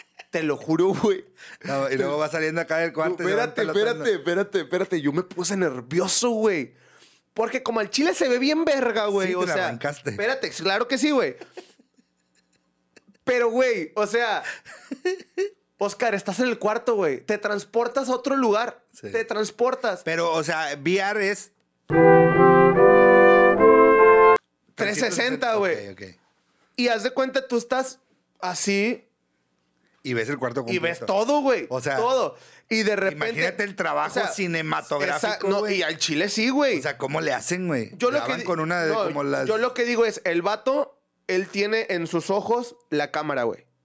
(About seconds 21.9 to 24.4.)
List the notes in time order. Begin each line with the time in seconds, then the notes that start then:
21.90 E3 B3 G4
22.33 F3 C4
22.74 G3 B3 F4 D5
23.55 A3 C4 E4 C5
23.97 F4 A4